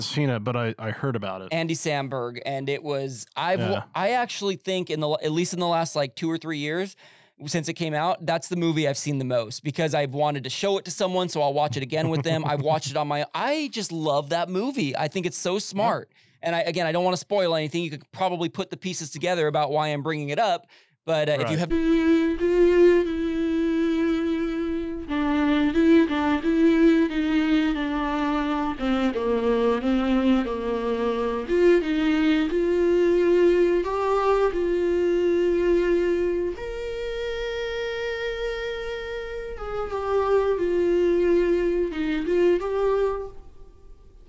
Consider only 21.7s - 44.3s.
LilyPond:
\new Staff \with { instrumentName = "viola" } { \time 4/4 \tempo 4 = 89 e'4 f'4 e'2~ | e'4 d'4 e'8 d'8 e'4 | dis'4 d'4. c'8 ais4 | c'4 ais4. f'8 dis'4 |
f'2 g'4 f'4~ | f'2 ais'2~ | ais'2~ ais'8 gis'8 g'4 | f'2 dis'8 f'8 g'4 | }